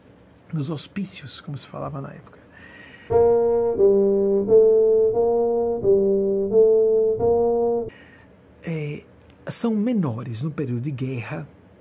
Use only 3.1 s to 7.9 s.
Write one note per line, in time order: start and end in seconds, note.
3.10 3.77 A#3
3.77 4.45 G3
4.47 5.13 A3
5.13 5.81 A#3
5.82 6.50 G3
6.50 7.18 A3
7.19 7.87 A#3